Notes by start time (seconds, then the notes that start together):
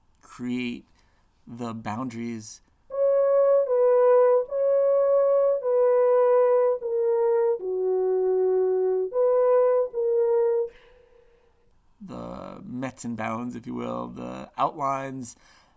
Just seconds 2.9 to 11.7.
2.90 C#5
3.66 B4
4.48 C#5
5.61 B4
6.81 A#4
7.60 F#4
9.11 B4
9.93 A#4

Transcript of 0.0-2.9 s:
create the boundaries,